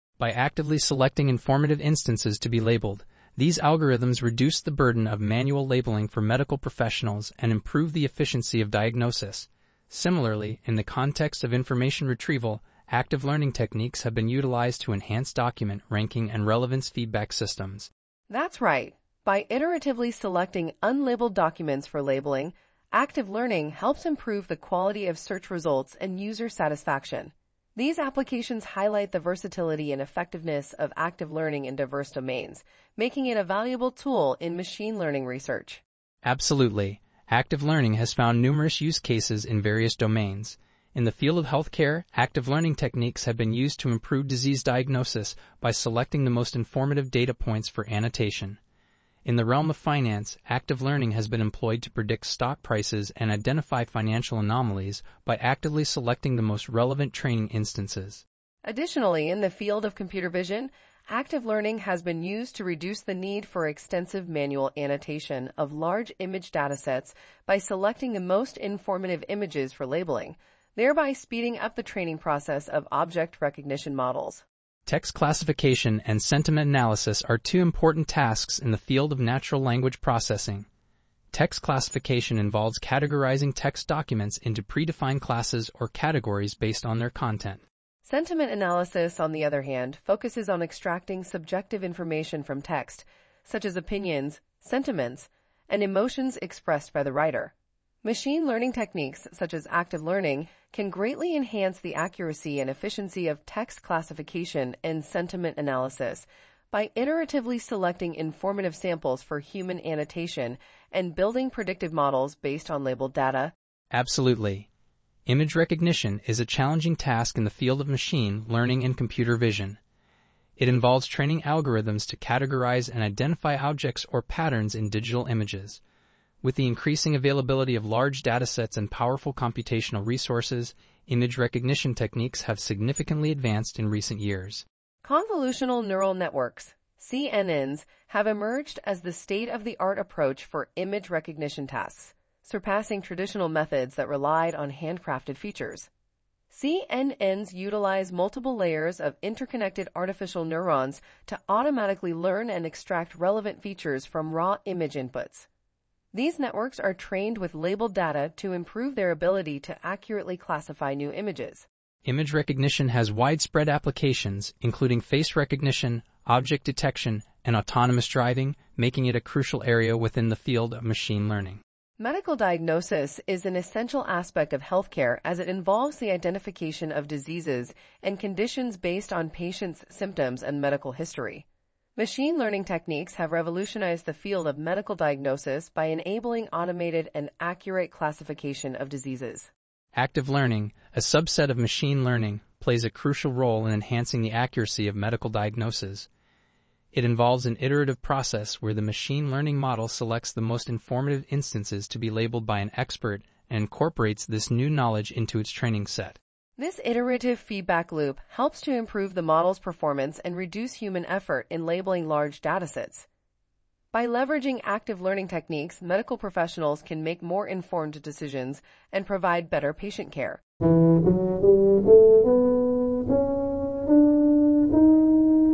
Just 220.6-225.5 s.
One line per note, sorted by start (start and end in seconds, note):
220.60 221.01 E3
221.04 221.41 F#3
221.41 221.82 G3
221.86 222.24 A3
222.24 223.06 B3
223.08 223.87 C#4
223.87 224.69 D4
224.72 225.54 D#4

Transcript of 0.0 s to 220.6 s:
By actively selecting informative instances to be labeled, these algorithms reduce the burden of manual labeling for medical professionals and improve the efficiency of diagnosis. Similarly, in the context of information retrieval, active learning techniques have been utilized to enhance document ranking and relevance feedback systems. That's right. By iteratively selecting unlabeled documents for labeling, active learning helps improve the quality of search results and user satisfaction. These applications highlight the versatility and effectiveness of active learning in diverse domains, making it a valuable tool in machine learning research. Absolutely. Active learning has found numerous use cases in various domains. In the field of healthcare, active learning techniques have been used to improve disease diagnosis by selecting the most informative data points for annotation. In the realm of finance, active learning has been employed to predict stock prices and identify financial anomalies by actively selecting the most relevant training instances. Additionally, in the field of computer vision, active learning has been used to reduce the need for extensive manual annotation of large image datasets by selecting the most informative images for labeling, thereby speeding up the training process of object recognition models. Text classification and sentiment analysis are two important tasks in the field of natural language processing. Text classification involves categorizing text documents into predefined classes or categories based on their content. Sentiment analysis, on the other hand, focuses on extracting subjective information from text, such as opinions, sentiments, and emotions expressed by the writer. Machine learning techniques such as active learning can greatly enhance the accuracy and efficiency of text classification and sentiment analysis by iteratively selecting informative samples for human annotation and building predictive models based on labeled data. Absolutely. Image recognition is a challenging task in the field of machine learning and computer vision. It involves training algorithms to categorize and identify objects or patterns in digital images. With the increasing availability of large datasets and powerful computational resources, image recognition techniques have significantly advanced in recent years. Convolutional neural networks, CNNs, have emerged as the state-of-the-art approach for image recognition tasks, surpassing traditional methods that relied on handcrafted features. CNNs utilize multiple layers of interconnected artificial neurons to automatically learn and extract relevant features from raw image inputs. These networks are trained with labeled data to improve their ability to accurately classify new images. Image recognition has widespread applications, including face recognition, object detection, and autonomous driving, making it a crucial area within the field of machine learning. Medical diagnosis is an essential aspect of healthcare as it involves the identification of diseases and conditions based on patients' symptoms and medical history. Machine learning techniques have revolutionized the field of medical diagnosis by enabling automated and accurate classification of diseases. Active learning, a subset of machine learning, plays a crucial role in enhancing the accuracy of medical diagnosis. It involves an iterative process where the machine learning model selects the most informative instances to be labeled by an expert and incorporates this new knowledge into its training set. This iterative feedback loop helps to improve the model's performance and reduce human effort in labeling large datasets. By leveraging active learning techniques, medical professionals can make more informed decisions and provide better patient care.